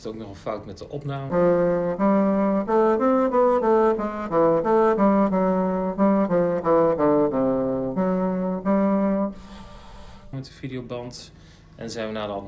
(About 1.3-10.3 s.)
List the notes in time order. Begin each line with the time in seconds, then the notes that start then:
1.30 F3
1.98 G3
2.66 A3
2.98 C4
3.30 B3
3.60 A3
3.97 G#3
4.29 E3
4.62 A3
4.96 G3
5.30 F#3
5.96 G3
6.28 F3
6.62 E3
6.96 D3
7.30 C3
7.95 F#3
8.64 G3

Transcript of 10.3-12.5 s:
met de videoband. En zijn we naderhand